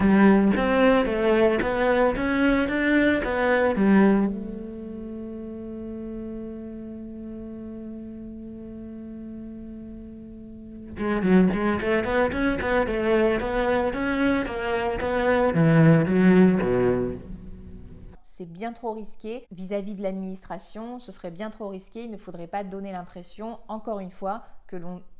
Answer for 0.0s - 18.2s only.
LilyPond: \new Staff \with { instrumentName = "cello" } { \time 4/4 \tempo 4 = 112 g4 c'4 a4 b4 | cis'4 d'4 b4 g4 | a1~ | a1~ |
a1~ | a8 gis8 fis8 gis8 a8 b8 cis'8 b8 | a4 b4 cis'4 ais4 | b4 e4 fis4 b,4 | }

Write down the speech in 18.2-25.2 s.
C'est bien trop risqué vis-à-vis de l'administration. Ce serait bien trop risqué. Il ne faudrait pas donner l'impression, encore une fois, que l'on